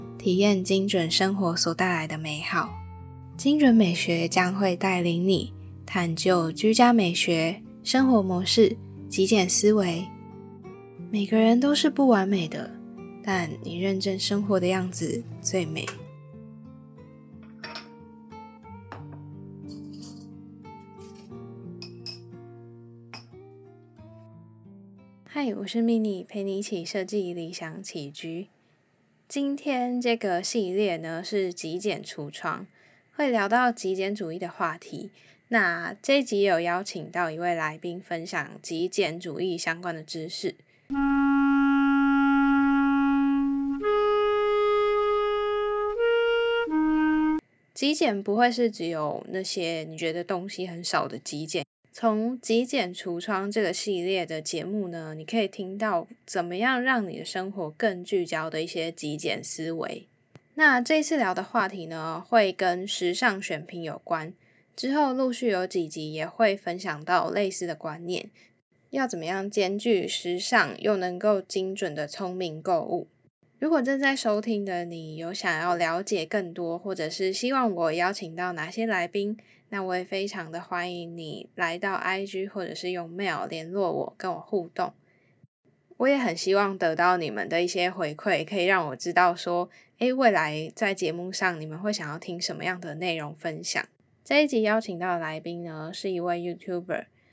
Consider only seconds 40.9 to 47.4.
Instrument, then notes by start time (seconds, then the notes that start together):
clarinet
40.90 C#4
43.80 G#4
45.95 A#4
46.67 D#4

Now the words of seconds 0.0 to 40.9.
体验精准生活所带来的美好，精准美学将会带领你探究居家美学、生活模式、极简思维。每个人都是不完美的，但你认真生活的样子最美。嗨，我是 mini，陪你一起设计理想起居。今天这个系列呢是极简橱窗，会聊到极简主义的话题。那这一集有邀请到一位来宾分享极简主义相关的知识。